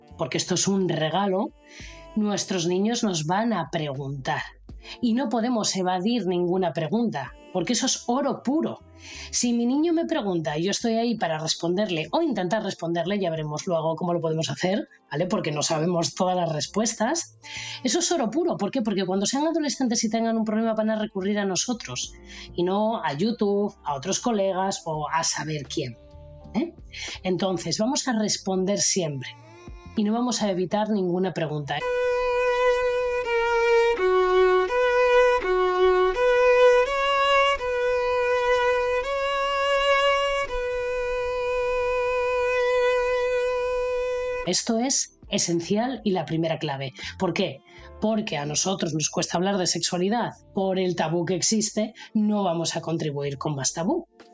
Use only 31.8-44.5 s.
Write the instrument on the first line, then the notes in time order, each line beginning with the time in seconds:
violin
31.80 B4
33.24 A#4
33.98 F#4
34.68 B4
35.43 F#4
36.14 B4
36.85 C#5
37.58 B4
39.03 C#5
40.48 B4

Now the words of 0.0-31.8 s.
porque esto es un regalo, nuestros niños nos van a preguntar. Y no podemos evadir ninguna pregunta, porque eso es oro puro. Si mi niño me pregunta y yo estoy ahí para responderle o intentar responderle, ya veremos luego cómo lo podemos hacer, ¿vale? Porque no sabemos todas las respuestas. Eso es oro puro. ¿Por qué? Porque cuando sean adolescentes y tengan un problema van a recurrir a nosotros y no a YouTube, a otros colegas o a saber quién. ¿Eh? Entonces, vamos a responder siempre y no vamos a evitar ninguna pregunta.